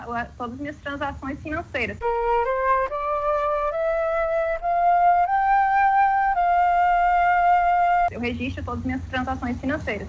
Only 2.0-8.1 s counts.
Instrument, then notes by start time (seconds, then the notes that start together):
flute
2.01 A#4
2.45 C5
2.89 D5
3.71 E5
4.60 F5
5.26 G5
6.34 F5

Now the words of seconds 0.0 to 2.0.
todas as minhas transações financeiras.